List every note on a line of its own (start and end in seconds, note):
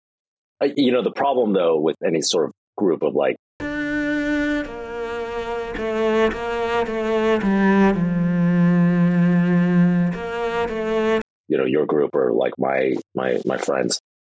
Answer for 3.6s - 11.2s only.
3.60 4.65 D4
4.65 5.74 A#3
5.77 6.32 A3
6.32 6.86 A#3
6.86 7.41 A3
7.42 7.94 G3
7.94 10.12 F3
10.14 10.68 A#3
10.68 11.22 A3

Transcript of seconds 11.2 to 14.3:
you know, your group or like my my my friends,